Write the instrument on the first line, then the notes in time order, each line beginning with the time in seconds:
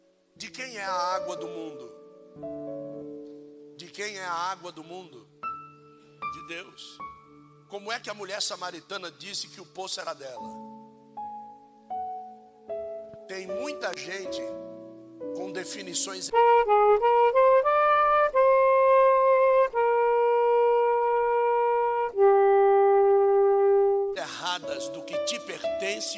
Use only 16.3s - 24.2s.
saxophone
16.32 A#4
16.64 G#4
16.99 A#4
17.32 C5
17.62 D5
18.33 C5
19.72 A#4
22.12 G4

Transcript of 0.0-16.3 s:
De quem é a água do mundo? De quem é a água do mundo? De Deus. Como é que a mulher samaritana disse que o poço era dela? Tem muita gente com definições